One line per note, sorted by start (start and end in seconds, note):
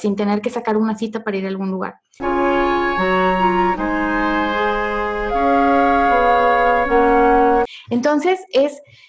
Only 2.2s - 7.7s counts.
2.20 2.97 C#3
2.20 2.96 F4
2.20 3.77 C#5
2.20 2.98 G#5
2.96 3.75 F#3
2.96 3.35 F#4
2.96 3.76 A#5
3.39 3.74 F4
3.74 5.33 G#3
3.74 4.51 D#4
3.74 5.33 C5
3.74 5.29 G#5
4.54 6.84 G#4
5.29 6.09 C#4
5.29 7.65 C#5
5.29 6.85 F5
6.09 6.87 B3
6.84 7.65 A#3
6.84 7.62 C#4
6.84 7.65 F#5